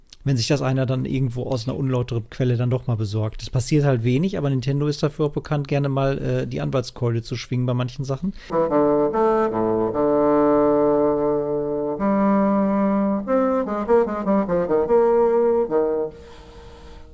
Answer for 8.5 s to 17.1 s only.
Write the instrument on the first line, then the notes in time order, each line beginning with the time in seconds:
bassoon
8.50 E3
8.68 D3
9.12 A3
9.50 A2
9.92 D3
11.98 G3
13.26 C4
13.65 G#3
13.86 A#3
14.05 G#3
14.24 G3
14.47 F3
14.67 D#3
14.87 A#3
15.68 D#3